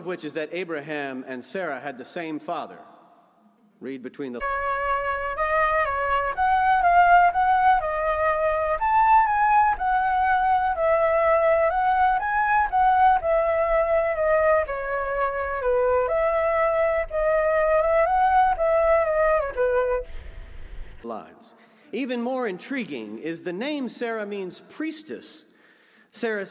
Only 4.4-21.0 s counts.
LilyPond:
\new Staff \with { instrumentName = "flute" } { \time 4/4 \tempo 4 = 123 cis''2 dis''4 cis''4 | fis''4 f''4 fis''4 dis''4~ | dis''4 a''4 gis''4 fis''4~ | fis''4 e''2 fis''4 |
gis''4 fis''4 e''2 | dis''4 cis''2 b'4 | e''2 dis''4. e''8 | fis''4 e''4 dis''8. cis''16 b'4 | }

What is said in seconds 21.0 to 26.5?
lines. Even more intriguing is the name Sarah means priestess. Sarah's